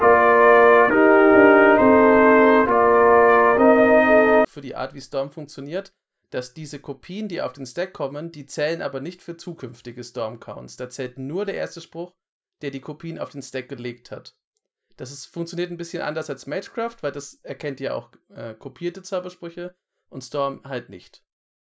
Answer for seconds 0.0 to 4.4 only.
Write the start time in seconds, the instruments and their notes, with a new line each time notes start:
0.00 tuba A#3, trombone F4, horn A#4, trumpet D5
0.88 tuba D#4, trombone D#4, horn G4, trumpet A#4
1.34 tuba D4
1.77 tuba C4, horn A4, trumpet C5
2.65 tuba A#3, trombone F4, horn A#4, trumpet D5
3.57 tuba C4, trombone D#4, trumpet D#5
4.06 horn A4